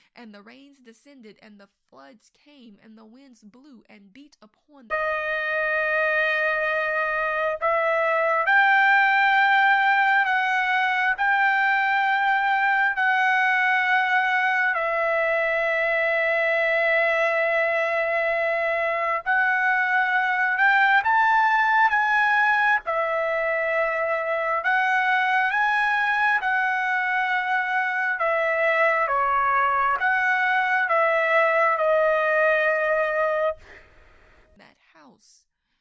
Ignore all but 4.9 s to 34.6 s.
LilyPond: \new Staff \with { instrumentName = "trumpet" } { \time 4/4 \tempo 4 = 67 dis''2. e''4 | g''2 fis''4 g''4~ | g''4 fis''2 e''4~ | e''1 |
fis''4. g''8 a''4 gis''4 | e''2 fis''4 gis''4 | fis''2 e''4 cis''4 | fis''4 e''4 dis''2 | }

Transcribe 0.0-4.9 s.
And the rains descended, and the floods came, and the winds blew and beat upon